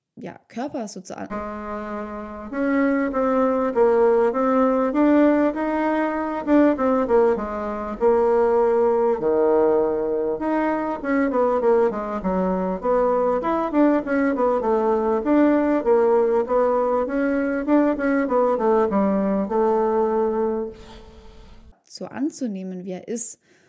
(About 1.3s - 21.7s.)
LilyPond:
\new Staff \with { instrumentName = "bassoon" } { \time 4/4 \tempo 4 = 99 gis2 cis'4 c'4 | ais4 c'4 d'4 dis'4~ | dis'8 d'8 c'8 ais8 gis4 ais4~ | ais4 dis2 dis'4 |
cis'8 b8 ais8 gis8 fis4 b4 | e'8 d'8 cis'8 b8 a4 d'4 | ais4 b4 cis'4 d'8 cis'8 | b8 a8 g4 a2 | }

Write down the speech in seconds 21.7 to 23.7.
so anzunehmen, wie er ist,